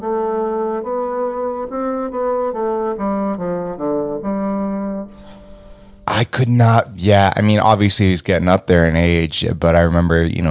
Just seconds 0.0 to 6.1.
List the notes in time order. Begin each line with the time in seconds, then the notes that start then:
0.00 A3
0.82 B3
1.70 C4
2.10 B3
2.52 A3
2.97 G3
3.37 F3
3.76 D3
4.22 G3